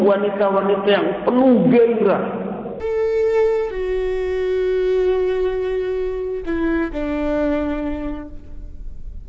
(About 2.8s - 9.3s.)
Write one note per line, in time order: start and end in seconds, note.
2.80 3.70 A4
3.70 6.43 F#4
6.45 6.91 E4
6.92 8.28 D4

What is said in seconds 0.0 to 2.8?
wanita-wanita yang penuh gairah